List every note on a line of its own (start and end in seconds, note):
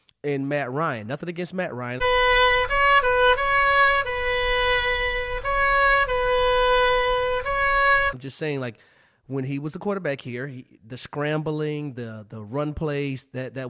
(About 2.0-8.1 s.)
2.00 2.68 B4
2.69 3.02 C#5
3.02 3.36 B4
3.36 4.04 C#5
4.04 5.41 B4
5.43 6.07 C#5
6.07 7.43 B4
7.44 8.12 C#5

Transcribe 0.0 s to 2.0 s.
in Matt Ryan. Nothing against Matt Ryan.